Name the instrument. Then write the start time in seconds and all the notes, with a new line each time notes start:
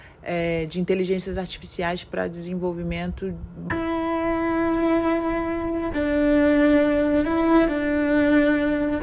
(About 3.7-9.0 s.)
cello
3.70 E4
5.94 D4
7.24 E4
7.68 D4